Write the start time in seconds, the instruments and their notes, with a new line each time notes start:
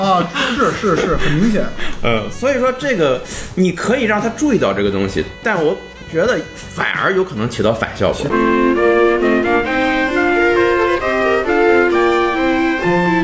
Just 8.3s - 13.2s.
8.30 double bass A3, viola C4 F4, trumpet C5
8.75 viola A#3, double bass A#3, trumpet D5
9.19 double bass A3, viola C4, trumpet D#5
9.43 double bass A#3, viola D4, trumpet F5
9.63 double bass C4, viola D#4 C5, trumpet G5
10.06 double bass D4, viola F4
10.15 trumpet F5
10.35 viola A#4
10.55 double bass F4, trumpet C5
10.78 viola A4
10.87 viola B4
11.00 double bass C4, viola G4 C5, trumpet D#5
11.24 viola A#4
11.43 double bass D4, viola F4 A4, trumpet F5
11.67 double bass C4
11.91 double bass A#3, viola D5, trumpet G5
12.32 double bass C4, viola E4 C5
12.79 double bass F3, viola F4, trumpet A5
13.05 viola E4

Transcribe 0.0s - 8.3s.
啊，是是是，很明显，嗯，所以说这个你可以让他注意到这个东西，但我觉得反而有可能起到反效果起。